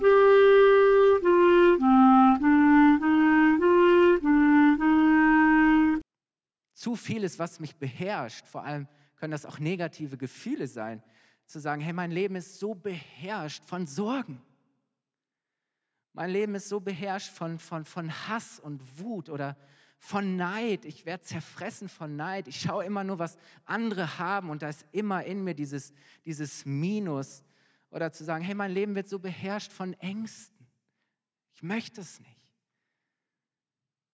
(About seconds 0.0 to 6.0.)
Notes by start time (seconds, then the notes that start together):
0.00 G4
1.21 F4
1.78 C4
2.38 D4
2.98 D#4
3.58 F4
4.21 D4
4.77 D#4